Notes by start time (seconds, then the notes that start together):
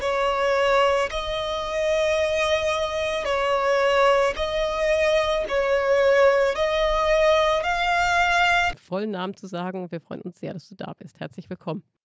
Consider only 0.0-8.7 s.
0.00 C#5
1.10 D#5
3.24 C#5
4.35 D#5
5.48 C#5
6.55 D#5
7.63 F5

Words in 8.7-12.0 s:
vollen Namen zu sagen. Wir freuen uns sehr, dass du da bist. Herzlich willkommen.